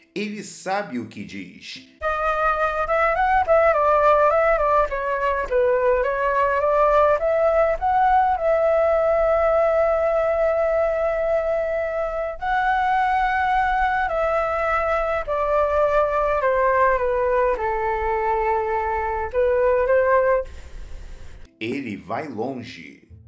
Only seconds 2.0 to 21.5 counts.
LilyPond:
\new Staff \with { instrumentName = "flute" } { \time 4/4 \tempo 4 = 104 dis''4. e''8 fis''8 e''8 d''4 | e''8 d''8 cis''4 b'4 cis''4 | d''4 e''4 fis''4 e''4~ | e''1~ |
e''2 fis''2~ | fis''4 e''2 d''4~ | d''4 c''4 b'4 a'4~ | a'2 b'4 c''4 | }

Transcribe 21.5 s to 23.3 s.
Ele vai longe.